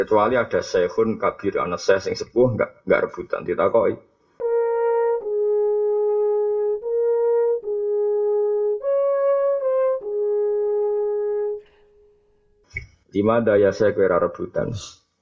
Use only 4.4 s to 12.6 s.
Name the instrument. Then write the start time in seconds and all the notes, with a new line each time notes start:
horn
4.40 A#4
5.21 G#4
6.81 A#4
7.63 G#4
8.80 C#5
9.60 C5
10.01 G#4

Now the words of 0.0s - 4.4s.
Kecuali ada syekhun kabir anak saya sing sepuh enggak enggak rebutan ditakoi.